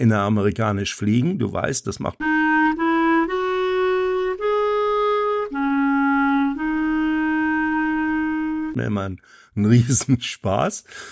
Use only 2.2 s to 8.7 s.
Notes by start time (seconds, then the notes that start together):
2.20 D#4
2.76 E4
3.27 F#4
4.38 G#4
5.50 C#4
6.55 D#4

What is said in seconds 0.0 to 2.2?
inneramerikanisch fliegen. Du weißt, das macht